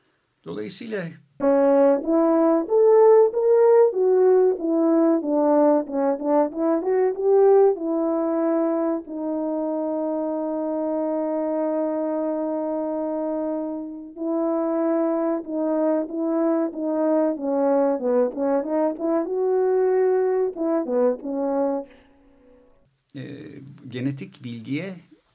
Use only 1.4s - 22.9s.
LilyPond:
\new Staff \with { instrumentName = "horn" } { \time 4/4 \tempo 4 = 94 cis'4 e'4 a'4 ais'4 | fis'4 e'4 d'4 cis'8 d'8 | e'8 fis'8 g'4 e'2 | dis'1~ |
dis'1 | e'2 dis'4 e'4 | dis'4 cis'4 b8 cis'8 dis'8 e'8 | fis'2 e'8 b8 cis'4 | }